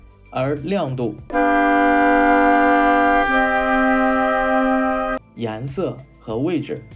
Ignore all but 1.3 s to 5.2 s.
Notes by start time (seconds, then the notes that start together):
1.30 B3 D4 G4 F5
3.27 C4 D#5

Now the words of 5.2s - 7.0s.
颜色和位置